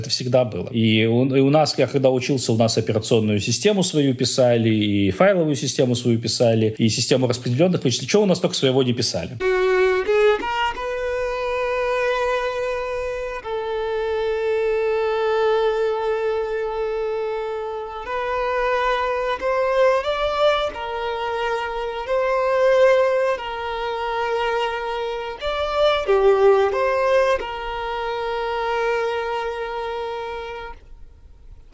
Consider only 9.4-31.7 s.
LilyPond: \new Staff \with { instrumentName = "violin" } { \time 4/4 \tempo 4 = 90 fis'4 gis'8 ais'8 b'2~ | b'2 a'2~ | a'1~ | a'4 b'2 c''4 |
d''4 ais'2 c''4~ | c''4 ais'2. | d''4 g'4 c''4 ais'4~ | ais'1 | }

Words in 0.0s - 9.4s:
Это всегда было. И у, и у нас, я когда учился, у нас операционную систему свою писали, и файловую систему свою писали, и систему распределенных вычислений. Чего у нас только своего не писали.